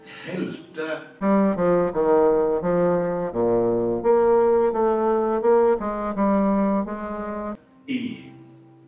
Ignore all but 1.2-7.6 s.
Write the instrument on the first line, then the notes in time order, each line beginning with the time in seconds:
bassoon
1.20 G3
1.56 F3
1.93 D#3
2.61 F3
3.32 A#2
4.02 A#3
4.72 A3
5.41 A#3
5.79 G#3
6.15 G3
6.85 G#3